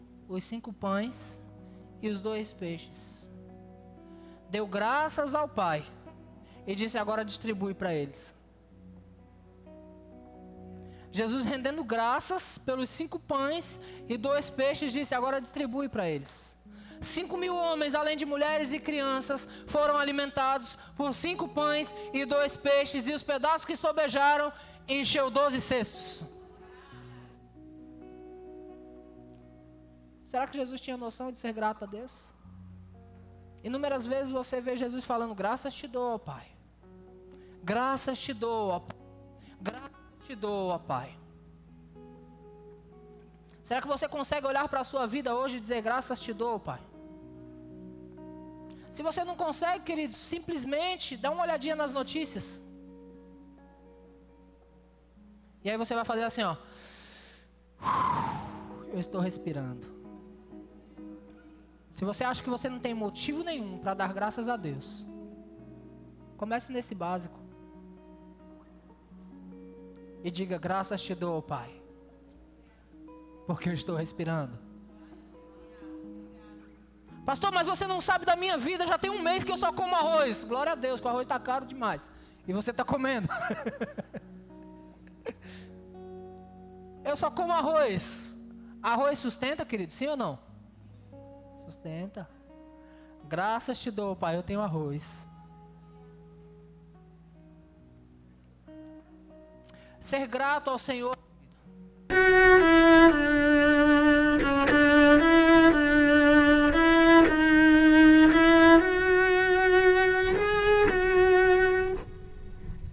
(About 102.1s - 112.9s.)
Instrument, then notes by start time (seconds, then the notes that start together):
cello
102.10 F#4
102.60 E4
103.10 D4
104.42 C#4
104.70 D4
105.20 E4
105.72 D4
106.72 E4
107.27 D#4
108.31 E4
108.79 F#4
110.35 G#4
110.89 F#4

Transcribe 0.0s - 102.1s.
os cinco pães e os dois peixes. Deu graças ao Pai e disse: Agora distribui para eles. Jesus, rendendo graças pelos cinco pães e dois peixes, disse: Agora distribui para eles. Cinco mil homens, além de mulheres e crianças, foram alimentados por cinco pães e dois peixes, e os pedaços que sobejaram encheu doze cestos. Será que Jesus tinha noção de ser grato a Deus? Inúmeras vezes você vê Jesus falando: Graças te dou, Pai. Graças te dou, Pai. Graças te dou, Pai. Será que você consegue olhar para a sua vida hoje e dizer: Graças te dou, Pai? Se você não consegue, querido, simplesmente dá uma olhadinha nas notícias. E aí você vai fazer assim, ó. Eu estou respirando. Se você acha que você não tem motivo nenhum para dar graças a Deus, comece nesse básico. E diga: Graças te dou, Pai, porque eu estou respirando. Pastor, mas você não sabe da minha vida, já tem um mês que eu só como arroz. Glória a Deus, que o arroz está caro demais. E você está comendo. eu só como arroz. Arroz sustenta, querido? Sim ou não? Sustenta. Graças te dou, Pai, eu tenho arroz. Ser grato ao Senhor.